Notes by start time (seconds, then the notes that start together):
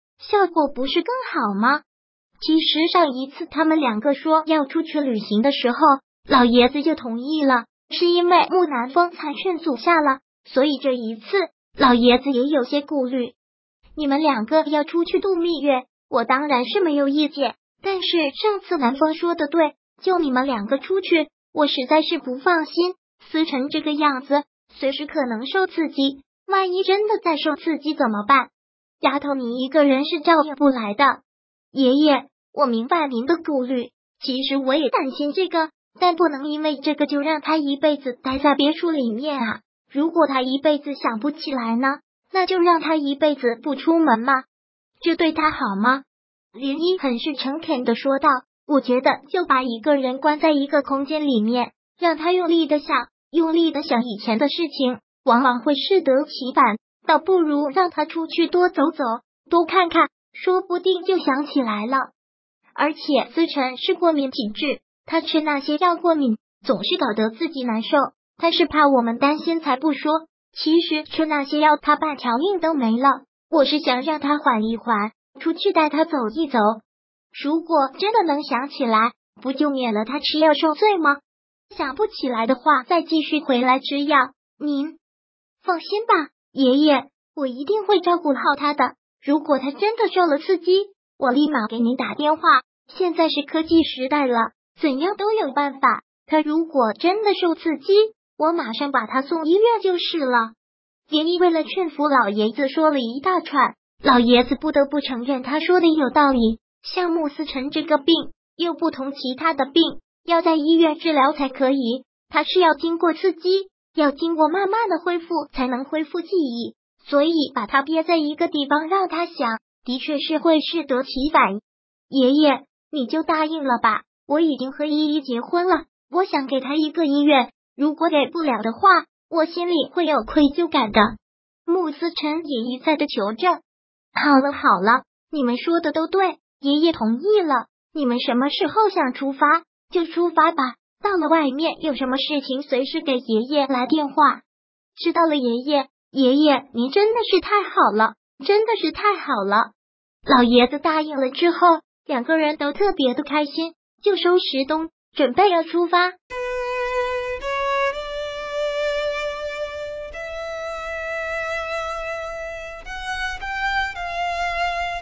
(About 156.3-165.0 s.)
156.30 B4
157.41 C#5
157.93 D5
160.13 E5
162.85 F#5
163.40 G5
163.95 F5